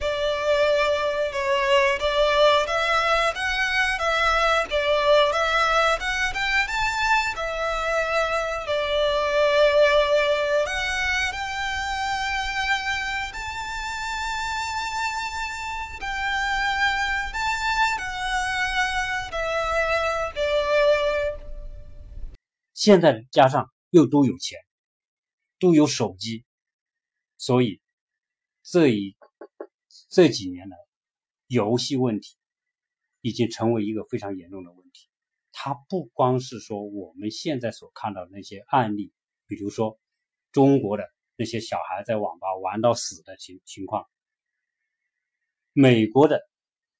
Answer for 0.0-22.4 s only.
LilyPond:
\new Staff \with { instrumentName = "violin" } { \time 4/4 \tempo 4 = 90 d''2 cis''4 d''4 | e''4 fis''4 e''4 d''4 | e''4 fis''8 g''8 a''4 e''4~ | e''4 d''2. |
fis''4 g''2. | a''1 | g''2 a''4 fis''4~ | fis''4 e''4. d''4. | }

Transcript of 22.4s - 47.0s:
现在加上又都有钱，都有手机。所以，这一这几年来，游戏问题已经成为一个非常严重的问题。它不光是说我们现在所看到的那些案例，比如说中国的那些小孩在网吧玩到死的情情况，美国的